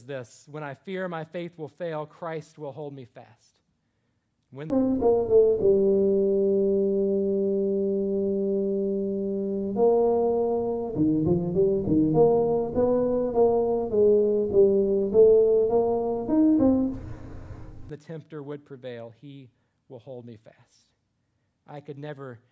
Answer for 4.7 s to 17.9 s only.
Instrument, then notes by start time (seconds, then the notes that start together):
tuba
4.70 C4
5.01 A#3
5.28 A3
5.60 G3
9.75 A#3
10.95 D#3
11.25 F3
11.54 G3
11.86 D#3
12.13 A#3
12.74 B3
13.34 A#3
13.90 G#3
14.52 G3
15.12 A3
15.69 A#3
16.28 D#4
16.59 C4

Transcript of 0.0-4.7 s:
this When I fear my faith will fail, Christ will hold me fast. When